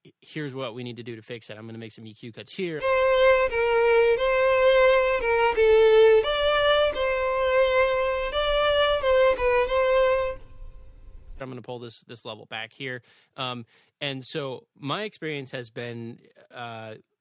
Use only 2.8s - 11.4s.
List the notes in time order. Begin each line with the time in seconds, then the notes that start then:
2.80 C5
3.49 A#4
4.17 C5
5.20 A#4
5.56 A4
6.23 D5
6.94 C5
8.32 D5
9.01 C5
9.37 B4
9.67 C5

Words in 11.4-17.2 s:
I'm going to pull this this level back here. Um, and so my experience has been, uh,